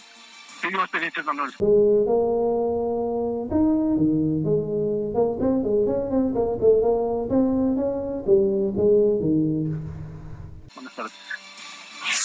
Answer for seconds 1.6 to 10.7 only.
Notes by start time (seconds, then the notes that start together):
1.60 G#3
2.06 A#3
3.50 D#4
3.96 D#3
4.44 G#3
5.14 A#3
5.40 C4
5.63 G#3
5.86 C#4
6.10 C4
6.34 A#3
6.60 A3
6.81 A#3
7.29 C4
7.76 C#4
8.26 G3
8.76 G#3
9.20 D#3